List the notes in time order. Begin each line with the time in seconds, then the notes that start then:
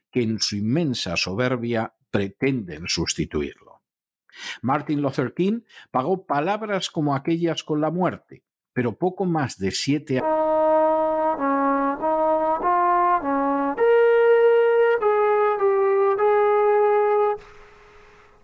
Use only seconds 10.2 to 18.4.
10.20 D#4
11.37 C#4
12.00 D#4
12.62 F4
13.21 C#4
13.77 A#4
15.00 G#4
15.58 G4
16.17 G#4